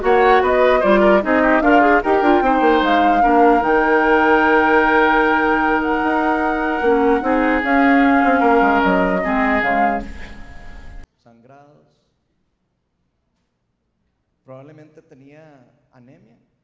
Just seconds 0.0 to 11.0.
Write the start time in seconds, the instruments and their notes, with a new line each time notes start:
0.00 bassoon A#3, clarinet F#4, oboe C#5, flute F#5
0.41 bassoon B3, oboe B4, flute D#5
0.80 bassoon G3, clarinet F4, oboe C5, flute D5
0.99 oboe A#4
1.21 bassoon C4, clarinet D#4, oboe G#4, flute D#5
1.42 oboe G4
1.60 bassoon D4, oboe F4, clarinet A#4, flute F5
1.81 clarinet G#4
2.02 bassoon D#4, clarinet G4, oboe A#4, flute G5
2.21 bassoon D4, clarinet F4
2.41 bassoon C4, clarinet D#4, oboe C5
2.60 bassoon A#3
2.82 bassoon G#3, flute F5
3.21 bassoon A#3, clarinet D4, oboe A#4
3.60 bassoon D#3, clarinet D#4, flute G5
5.82 flute F#5
6.03 bassoon D#4
6.81 bassoon A#3, clarinet C#4
7.20 bassoon C4, clarinet D#4, oboe G#4
7.63 bassoon C#4, clarinet C#4, flute F5
8.23 bassoon C4
8.40 bassoon A#3, oboe A#4
8.61 bassoon G#3
8.82 bassoon F#3, flute D#5
9.22 bassoon G#3, clarinet C4, oboe G#4
9.61 bassoon C#3, clarinet G#3, flute F5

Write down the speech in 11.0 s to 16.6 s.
sangrados. Probablemente tenía anemia